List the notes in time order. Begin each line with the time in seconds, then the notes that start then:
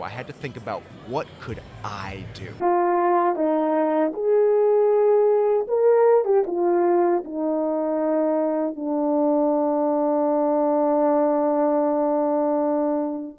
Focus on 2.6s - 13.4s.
2.60 F4
3.35 D#4
4.13 G#4
5.67 A#4
6.24 G4
6.46 F4
7.24 D#4
8.75 D4